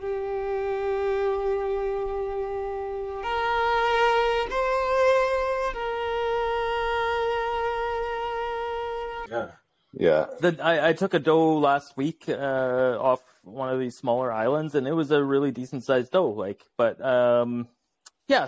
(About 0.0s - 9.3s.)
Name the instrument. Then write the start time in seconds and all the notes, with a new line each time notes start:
violin
0.00 G4
3.23 A#4
4.50 C5
5.73 A#4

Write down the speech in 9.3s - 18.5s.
yeah. Yeah, The, I, I took a doe last week uh, off one of these smaller islands, and it was a really decent sized doe. Like, but um, yeah,